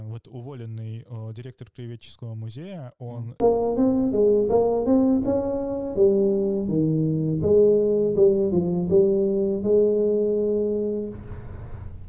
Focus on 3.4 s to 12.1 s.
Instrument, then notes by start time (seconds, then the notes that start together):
tuba
3.40 A#3
3.76 C4
4.12 G#3
4.49 A#3
4.85 C4
5.25 C#4
5.95 G3
6.68 D#3
7.42 G#3
8.16 G3
8.52 F3
8.90 G3
9.63 G#3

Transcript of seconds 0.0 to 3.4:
Вот уволенный э, директор краеведческого музея, он, Мгм.